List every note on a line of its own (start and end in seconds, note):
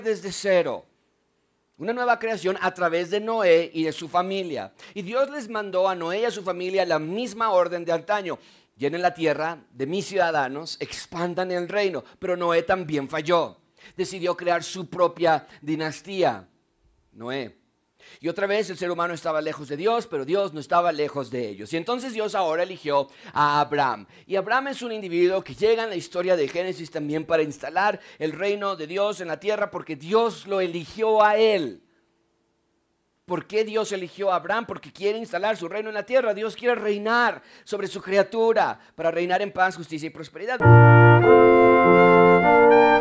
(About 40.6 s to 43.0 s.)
40.60 41.22 A#2
40.60 41.21 D4
40.60 41.82 F4
40.60 41.20 A#4
41.21 41.82 A3
41.21 42.42 C4
41.21 42.70 F5
41.82 42.41 F3
41.82 42.42 A4
42.41 43.00 A#3
42.41 43.00 D4
42.41 43.00 A#4
42.70 43.00 G5